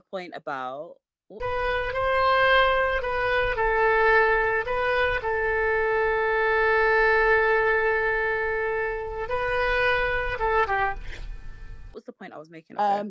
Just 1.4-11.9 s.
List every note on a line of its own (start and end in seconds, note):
1.40 1.93 B4
1.93 3.02 C5
3.02 3.55 B4
3.55 4.65 A4
4.66 5.20 B4
5.22 9.28 A4
9.28 10.38 B4
10.39 10.66 A4
10.67 10.94 G4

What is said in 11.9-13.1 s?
was the point I was making? Um,